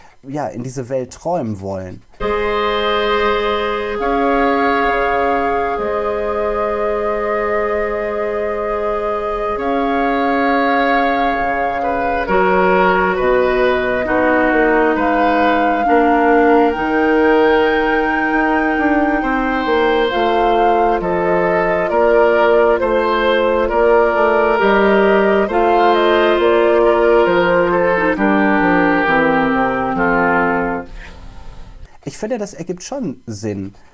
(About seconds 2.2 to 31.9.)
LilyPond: <<
  \new Staff \with { instrumentName = "flute" } { \time 4/4 \tempo 4 = 67 dis''2 f''2 | dis''1~ | dis''16 f''2. cis''8.~ | cis''16 dis''2 f''4.~ f''16~ |
f''16 g''2.~ g''8. | f''4 dis''4 d''4 c''4 | d''4 dis''4 f''8 dis''8 d''4 | c''4 ais'2 a'4 | }
  \new Staff \with { instrumentName = "oboe" } { \time 4/4 c''2 cis''2 | c''1~ | c''16 cis''2~ cis''8 b'8 ais'8.~ | ais'16 b'4 fis'4 b'4 ais'8.~ |
ais'2. c''4~ | c''4 a'4 ais'4 c''4 | ais'2 c''4. ais'8~ | ais'8 a'8 g'2 f'4 | }
  \new Staff \with { instrumentName = "clarinet" } { \time 4/4 gis'1~ | gis'1~ | gis'2.~ gis'16 fis'8.~ | fis'4~ fis'16 dis'2 d'8.~ |
d'16 dis'2.~ dis'8. | f'1~ | f'4 g'4 f'2~ | f'8. dis'16 d'4 c'2 | }
  \new Staff \with { instrumentName = "bassoon" } { \time 4/4 gis2 cis'4 cis4 | gis1~ | gis16 cis'2 cis4 fis8.~ | fis16 b,4 b8 ais8 gis4 ais8.~ |
ais16 dis4.~ dis16 dis'8 d'8 c'8 ais8 | a4 f4 ais4 a4 | ais8 a8 g4 a4 ais4 | f4 g8 f8 e8 c8 f4 | }
>>